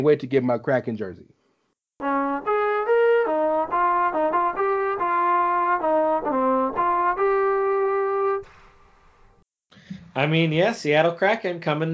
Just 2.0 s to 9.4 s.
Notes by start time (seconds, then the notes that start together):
2.00 C#4
2.46 G#4
2.86 A#4
3.26 D#4
3.71 F4
4.13 D#4
4.32 F4
4.56 G4
4.99 F4
5.80 D#4
6.25 D4
6.31 C4
6.76 F4
7.17 G4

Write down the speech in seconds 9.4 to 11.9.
I mean, yeah, Seattle Kraken coming